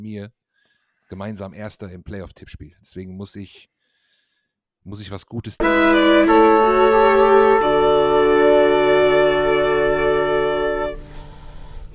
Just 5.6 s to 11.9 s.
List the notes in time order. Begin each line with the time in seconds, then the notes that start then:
5.60 G#3 E4 B4 E5
5.93 D5
6.27 A3 A4 C#5
6.62 F#4
6.91 G4
7.60 D3 F#4 D5